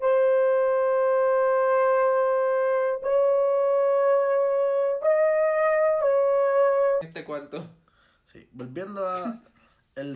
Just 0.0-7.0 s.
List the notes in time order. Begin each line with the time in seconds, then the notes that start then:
0.00 C5
3.02 C#5
5.02 D#5
6.01 C#5